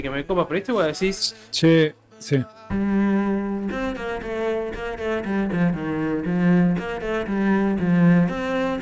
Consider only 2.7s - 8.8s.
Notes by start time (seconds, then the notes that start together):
2.70 G3
3.71 C4
3.96 A#3
4.22 A3
4.74 A#3
4.98 A3
5.24 G3
5.52 F3
5.73 D#3
6.25 F3
6.78 A#3
7.01 A3
7.26 G3
7.79 F3
8.29 C4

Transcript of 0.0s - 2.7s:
que me copa. Pero este vos decís, Che, sí.